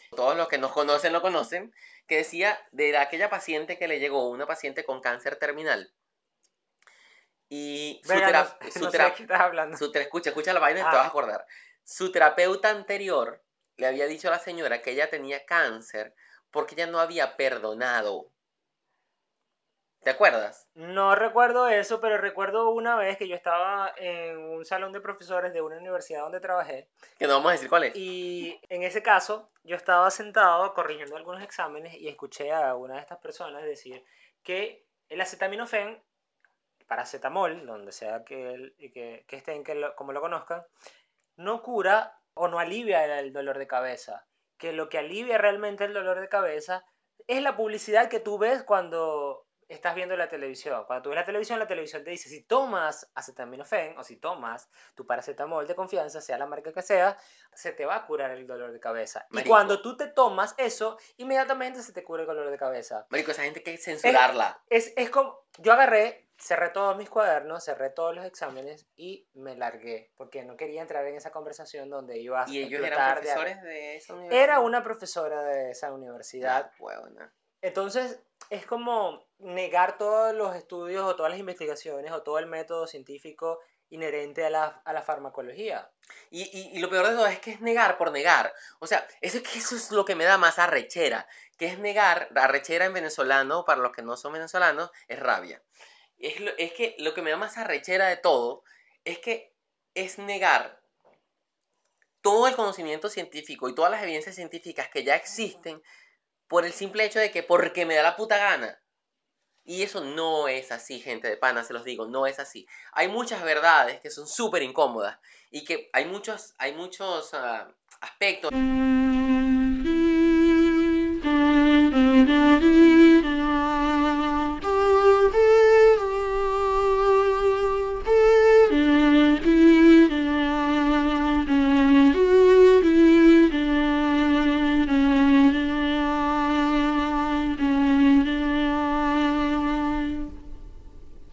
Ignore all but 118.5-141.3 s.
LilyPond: \new Staff \with { instrumentName = "viola" } { \time 4/4 \tempo 4 = 88 c'2 e'2 | d'4 c'8 d'8 e'4 d'4~ | d'4 g'4 a'4 g'4~ | g'2 a'4 d'4 |
e'4 d'2 cis'4 | fis'4 e'4 d'2 | cis'4 d'2. | cis'4 d'2. | }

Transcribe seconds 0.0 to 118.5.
todos los que nos conocen lo conocen, que decía de aquella paciente que le llegó, una paciente con cáncer terminal. Y su, Venga, tera- no, su no sé tera- de su tera- escucha, escucha la vaina y te Ah. vas a acordar. Su terapeuta anterior le había dicho a la señora que ella tenía cáncer porque ella no había perdonado. ¿Te acuerdas? No recuerdo eso, pero recuerdo una vez que yo estaba en un salón de profesores de una universidad donde trabajé Que no vamos a decir cuál es. y en ese caso yo estaba sentado corrigiendo algunos exámenes y escuché a una de estas personas decir que el acetaminofén, paracetamol, donde sea que, el- que, que estén, que lo- como lo conozcan, no cura o no alivia el, dolor de cabeza. Que lo que alivia realmente el dolor de cabeza es la publicidad que tú ves cuando estás viendo la televisión. Cuando tú ves la televisión, la televisión te dice, si tomas acetaminofén o si tomas tu paracetamol de confianza, sea la marca que sea, se te va a curar el dolor de cabeza. Y cuando tú te tomas eso, inmediatamente se te cura el dolor de cabeza. Marico, esa gente hay que censurarla. Es, es como, yo agarré, cerré todos mis cuadernos, cerré todos los exámenes y me largué, porque no quería entrar en esa conversación donde iba a ¿Y ellos eran de- profesores de esa universidad? Era una profesora de esa universidad. Ah. Entonces, es como negar todos los estudios o todas las investigaciones o todo el método científico inherente a la, a la farmacología. Y, y, y, lo peor de todo es que es negar por negar. O sea, eso, eso es lo que me da más arrechera. Que es negar, arrechera en venezolano, para los que no son venezolanos, es rabia. Es, lo, es que lo que me da más arrechera de todo es que es negar todo el conocimiento científico y todas las evidencias científicas que ya existen por el simple hecho de que porque me da la puta gana. Y eso no es así, gente de pana, se los digo, no es así. Hay muchas verdades que son súper incómodas y que hay muchos, hay muchos uh, aspectos